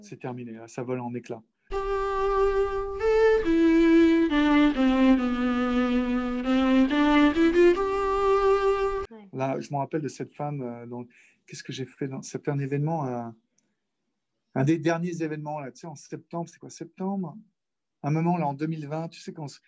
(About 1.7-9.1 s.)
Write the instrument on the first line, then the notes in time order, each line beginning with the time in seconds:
viola
1.72 G4
2.99 A4
3.44 E4
4.30 D4
4.75 C4
5.17 B3
6.44 C4
6.90 D4
7.35 E4
7.53 F4
7.74 G4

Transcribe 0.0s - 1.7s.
c'est terminé, ça vole en éclats.